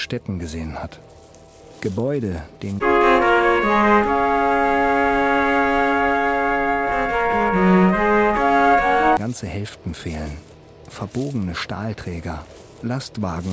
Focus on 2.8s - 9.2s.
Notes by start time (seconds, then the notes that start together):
2.80 C#4 F4 G#4 C#5
3.01 C4
3.20 A#3 A#4
3.43 C#5
3.62 G#3 G#4 D#5
3.83 C5
4.04 C#4 C#5 F5
6.91 C4
7.09 A#3 A#4
7.31 G#3
7.52 F#3 D#5
7.91 G#3 G#4 C5
8.34 C#4 C#5 F5
8.78 A#3 C#4 F#5
8.99 D#4